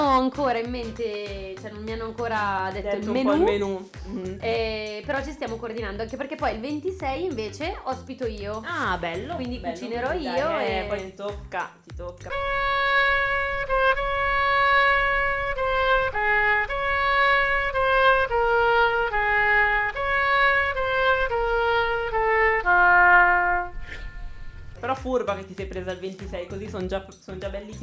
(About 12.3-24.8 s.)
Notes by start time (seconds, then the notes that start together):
12.30 C#5
13.68 C5
13.95 C#5
15.56 C5
16.13 G#4
16.68 C#5
17.73 C5
18.30 A#4
19.10 G#4
19.95 C#5
20.74 C5
21.30 A#4
22.11 A4
22.63 F4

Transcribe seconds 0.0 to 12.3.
ho ancora in mente, cioè non mi hanno ancora detto, detto il menù. il menù. Mhm. eh, però ci stiamo coordinando anche perché poi il 26 invece ospito io. Ah, bello. Quindi bello, cucinerò dai, io eh, e- poi ti tocca, ti tocca.